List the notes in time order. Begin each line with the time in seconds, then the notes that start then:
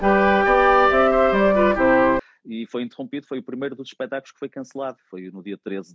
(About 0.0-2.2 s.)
0.00 G3 G4 B4 G5
0.45 B3 D5
0.90 C4 E5
1.10 C5
1.31 G3 D5
1.54 F4 B4
1.74 C3 E4 G4 C5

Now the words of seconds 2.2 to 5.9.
e foi interrompido, foi o primeiro dos espetáculos que foi cancelado, foi no dia 13